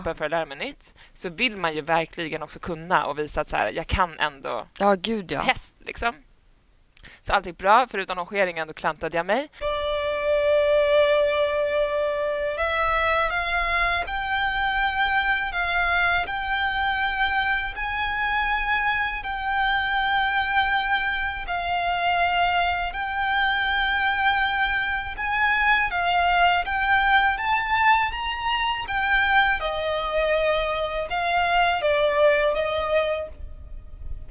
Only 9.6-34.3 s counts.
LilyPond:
\new Staff \with { instrumentName = "violin" } { \time 4/4 \tempo 4 = 81 d''1 | e''4 f''4 g''2 | f''4 g''2 gis''4~ | gis''4 g''2. |
f''2 g''2~ | g''4 gis''4 f''4 g''4 | a''4 ais''4 g''4 dis''4~ | dis''4 f''4 d''4 dis''4 | }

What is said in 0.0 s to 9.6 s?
öppen för att lära mig nytt så vill man ju verkligen också kunna och visa att så här, jag kan ändå Ja, gud ja. häst. Liksom. Så allt gick bra, förutom longeringen, då klantade jag mig.